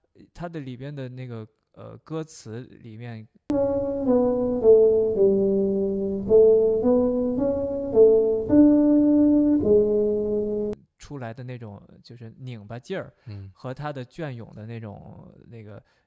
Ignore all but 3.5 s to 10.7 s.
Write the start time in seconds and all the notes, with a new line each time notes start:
3.50 C#4
4.06 B3
4.61 A3
5.15 G3
6.28 A3
6.82 B3
7.37 C#4
7.92 A3
8.48 D4
9.63 G#3